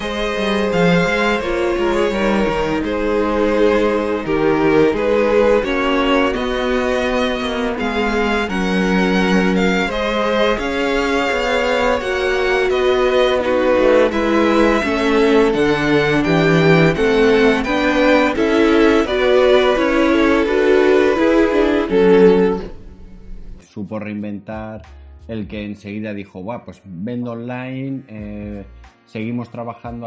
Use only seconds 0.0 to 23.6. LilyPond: <<
  \new Staff \with { instrumentName = "violin" } { \time 4/4 \tempo 4 = 85 dis''4 f''4 cis''2 | c''2 ais'4 b'4 | cis''4 dis''2 f''4 | fis''4. f''8 dis''4 f''4~ |
f''4 fis''4 dis''4 b'4 | e''2 fis''4 g''4 | fis''4 g''4 e''4 d''4 | cis''4 b'2 a'4 | }
  \new Staff \with { instrumentName = "violin" } { \time 4/4 c''2~ c''8 ais'16 gis'16 ais'4 | gis'2 g'4 gis'4 | fis'2. gis'4 | ais'2 c''4 cis''4~ |
cis''2 b'4 fis'4 | b'4 a'2 g'4 | a'4 b'4 a'4 b'4~ | b'8 a'4. gis'4 a'4 | }
  \new Staff \with { instrumentName = "viola" } { \time 4/4 gis'2 f'4 dis'4~ | dis'1 | cis'4 b2. | cis'2 gis'2~ |
gis'4 fis'2 dis'4 | e'4 cis'4 d'2 | c'4 d'4 e'4 fis'4 | e'4 fis'4 e'8 d'8 cis'4 | }
  \new Staff \with { instrumentName = "cello" } { \time 4/4 gis8 g8 f8 gis8 ais8 gis8 g8 dis8 | gis2 dis4 gis4 | ais4 b4. ais8 gis4 | fis2 gis4 cis'4 |
b4 ais4 b4. a8 | gis4 a4 d4 e4 | a4 b4 cis'4 b4 | cis'4 d'4 e'4 fis4 | }
>>